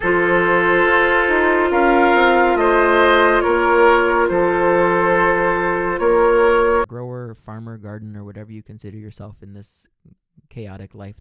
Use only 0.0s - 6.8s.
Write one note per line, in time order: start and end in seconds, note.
0.00 0.85 F3
0.00 6.84 F4
0.00 1.69 A4
0.00 1.72 C5
0.85 1.28 F4
1.28 1.71 D#4
1.71 2.14 C#4
1.71 2.57 A#4
1.71 2.56 F5
2.14 2.55 C4
2.55 3.41 A3
2.55 3.43 C5
2.55 3.40 D#5
3.40 4.29 A#3
3.40 4.28 A#4
3.40 4.26 C#5
4.28 5.99 F3
4.28 6.00 A4
4.28 5.99 C5
5.99 6.84 A#3
5.99 6.84 A#4
5.99 6.84 C#5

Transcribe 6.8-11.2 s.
grower, farmer, gardener, whatever you consider yourself in this chaotic life